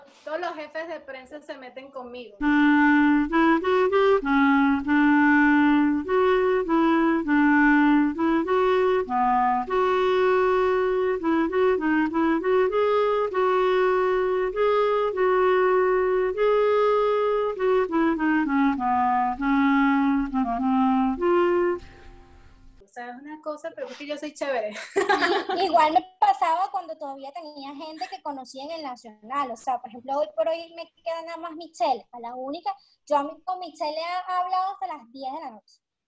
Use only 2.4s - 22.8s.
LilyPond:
\new Staff \with { instrumentName = "clarinet" } { \time 4/4 \tempo 4 = 99 d'4. e'8 fis'8 g'8 cis'4 | d'2 fis'4 e'4 | d'4. e'8 fis'4 b4 | fis'2~ fis'8 e'8 fis'8 dis'8 |
e'8 fis'8 gis'4 fis'2 | gis'4 fis'2 gis'4~ | gis'4 fis'8 e'8 dis'8 cis'8 b4 | cis'4. c'16 ais16 c'4 f'4 | }